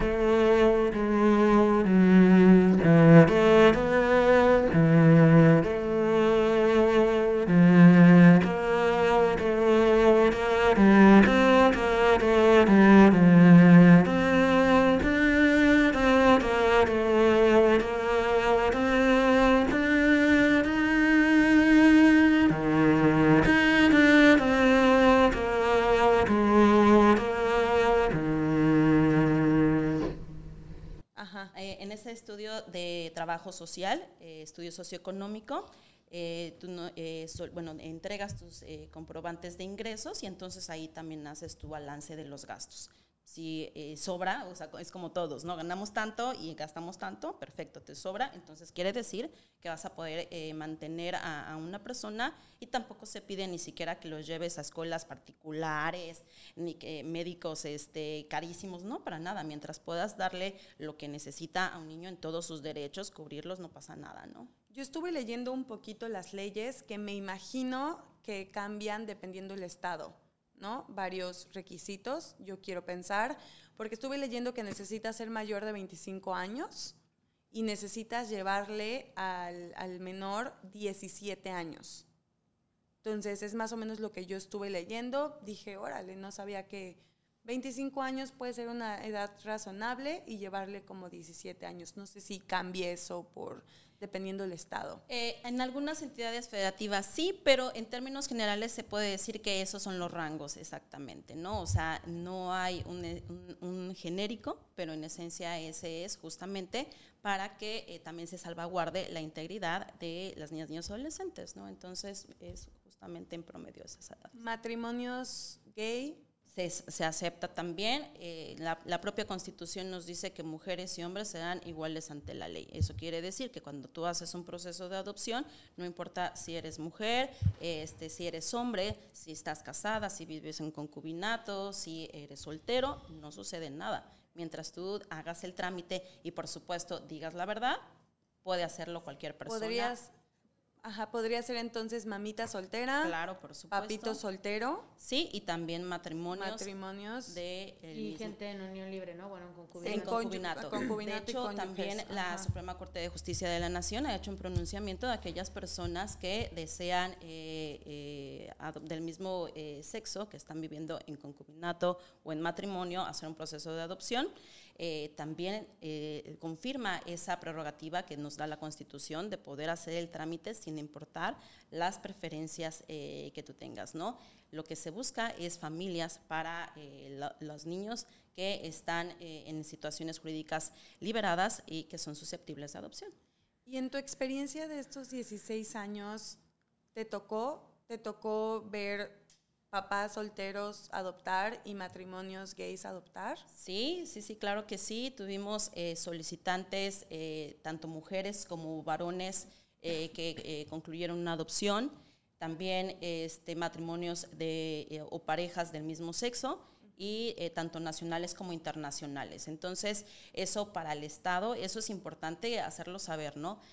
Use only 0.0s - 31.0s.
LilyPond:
\new Staff \with { instrumentName = "cello" } { \time 4/4 \tempo 4 = 64 a4 gis4 fis4 e8 a8 | b4 e4 a2 | f4 ais4 a4 ais8 g8 | c'8 ais8 a8 g8 f4 c'4 |
d'4 c'8 ais8 a4 ais4 | c'4 d'4 dis'2 | dis4 dis'8 d'8 c'4 ais4 | gis4 ais4 dis2 | }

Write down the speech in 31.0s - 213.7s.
Ajá. Eh, en ese estudio de trabajo social, eh, estudio socioeconómico, eh, tú bueno, entregas tus comprobantes de ingresos y entonces ahí también haces tu balance de los gastos si eh, sobra, o sea, es como todos, ¿no? Ganamos tanto y gastamos tanto, perfecto, te sobra, entonces quiere decir que vas a poder eh, mantener a, una persona y tampoco se pide ni siquiera que los lleves a escuelas particulares, ni que médicos este, carísimos, no, para nada, mientras puedas darle lo que necesita a un niño en todos sus derechos, cubrirlos, no pasa nada, ¿no? Yo estuve leyendo un poquito las leyes que me imagino que cambian dependiendo del estado. ¿No? Varios requisitos, yo quiero pensar, porque estuve leyendo que necesitas ser mayor de 25 años y necesitas llevarle al, al menor 17 años. Entonces es más o menos lo que yo estuve leyendo. Dije, órale, no sabía que 25 años puede ser una edad razonable y llevarle como 17 años. No sé si cambie eso por dependiendo del estado. Eh, en algunas entidades federativas sí, pero en términos generales se puede decir que esos son los rangos exactamente, ¿no? O sea, no hay un, genérico, pero en esencia ese es justamente para que eh, también se salvaguarde la integridad de las niñas, niños y adolescentes, ¿no? Entonces es justamente en promedio esa edad. Matrimonios gay, se, acepta también. Eh, la, propia constitución nos dice que mujeres y hombres serán iguales ante la ley. Eso quiere decir que cuando tú haces un proceso de adopción, no importa si eres mujer, este, si eres hombre, si estás casada, si vives en concubinato, si eres soltero, no sucede nada. Mientras tú hagas el trámite y por supuesto digas la verdad, puede hacerlo cualquier persona. ¿Podrías Ajá, podría ser entonces mamita soltera. Claro, por supuesto. Papito soltero. Sí, y también matrimonios. Matrimonios. De y gente en unión libre, ¿no? Bueno, en concubinato. En concubinato. concubinato de hecho, también la Suprema Corte de Justicia de la Nación ha hecho un pronunciamiento de aquellas personas que desean eh, eh, del mismo eh, sexo, que están viviendo en concubinato o en matrimonio, hacer un proceso de adopción. también confirma esa prerrogativa que nos da la Constitución de poder hacer el trámite sin importar las preferencias eh, que tú tengas, ¿no? Lo que se busca es familias para eh, los niños que están eh, en situaciones jurídicas liberadas y que son susceptibles de adopción. Y en tu experiencia de estos 16 años, ¿te tocó, te tocó ver papás solteros adoptar y matrimonios gays adoptar? Sí, sí, sí, claro que sí. Tuvimos solicitantes, tanto mujeres como varones, eh, que eh, concluyeron una adopción. también este, matrimonios de, eh, o parejas del mismo sexo y eh, tanto nacionales como internacionales. Entonces, eso para el Estado, eso es importante hacerlo saber, ¿no?